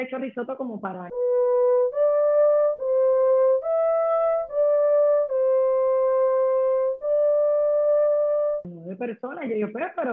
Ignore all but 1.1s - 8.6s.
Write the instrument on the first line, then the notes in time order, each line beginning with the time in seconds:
horn
1.10 B4
1.92 D5
2.78 C5
3.62 E5
4.48 D5
5.29 C5
7.01 D5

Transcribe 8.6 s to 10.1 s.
nueve personas. Yo digo, pues, pero